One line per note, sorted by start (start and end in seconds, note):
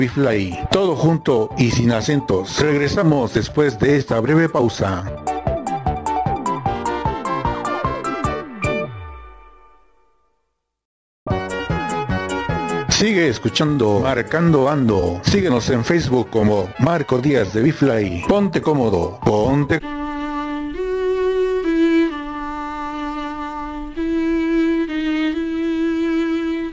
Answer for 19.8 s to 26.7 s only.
19.82 20.74 D4
20.74 21.64 F#4
21.64 22.10 E4
22.10 23.94 D4
23.96 24.88 E4
24.88 25.34 D#4
25.34 26.72 E4